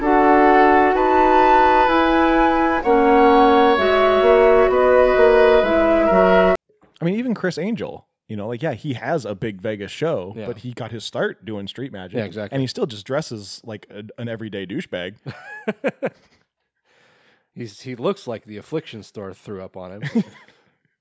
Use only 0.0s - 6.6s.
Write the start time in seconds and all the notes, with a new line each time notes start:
0.00 D4 F#4 A4 F#5
0.93 D#4 B4 A5
1.87 E4 G#5
2.82 A#3 C#4 C#5 F#5
3.76 G#3 F#4 E5
4.21 A#3
4.68 B3 B4 D#5
5.16 A#3
5.62 G#3 E4 E5
6.05 F#3 F#4 A#4